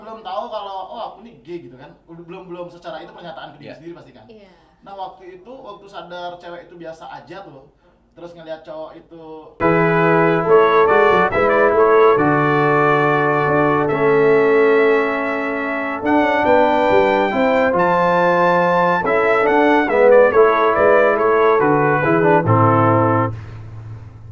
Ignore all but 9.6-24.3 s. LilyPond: <<
  \new Staff \with { instrumentName = "trumpet" } { \time 4/4 \tempo 4 = 140 b'2 cis''4 d''4 | e''8 d''8 cis''4 d''2~ | d''2 e''2~ | e''2. fis''4 |
g''2. a''4~ | a''2 e''4 fis''4 | e''8 d''8 cis''4 d''4 cis''4 | b'2 a'2 | }
  \new Staff \with { instrumentName = "horn" } { \time 4/4 gis'2 a'2 | b'4 a'2.~ | a'1~ | a'1 |
b'2 c''2~ | c''2 a'2 | b'4 a'4 b'4 a'4~ | a'4 gis'4 e'2 | }
  \new Staff \with { instrumentName = "trombone" } { \time 4/4 e'2. fis'4 | e'2 fis'2~ | fis'2 cis'2~ | cis'2. d'4~ |
d'2 e'4 f'4~ | f'2 e'4 d'4 | b4 e'2. | fis'4 e'8 d'8 c'2 | }
  \new Staff \with { instrumentName = "tuba" } { \time 4/4 e2 a4 gis8 fis8 | gis4 a4 d2~ | d4 d'4 a2~ | a2. d'8 cis'8 |
b4 g4 c'4 f4~ | f2 cis'4 d'4 | gis4 a4 gis4 a4 | d4 e4 a,2 | }
>>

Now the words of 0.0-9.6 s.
belum tahu kalau oh aku nih gay gitu kan. Belum belum secara itu pernyataan ke diri Iya. sendiri pasti kan. Iya. Nah waktu itu waktu sadar cewek itu biasa aja tuh, terus ngelihat cowok itu